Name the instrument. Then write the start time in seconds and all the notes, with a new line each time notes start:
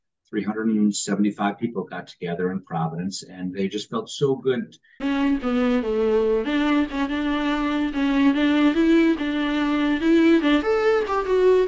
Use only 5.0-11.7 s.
viola
5.00 C#4
5.42 B3
5.82 A3
6.45 D4
6.91 C#4
7.09 D4
7.93 C#4
8.34 D4
8.74 E4
9.18 D4
10.00 E4
10.41 D4
10.62 A4
11.07 G4
11.25 F#4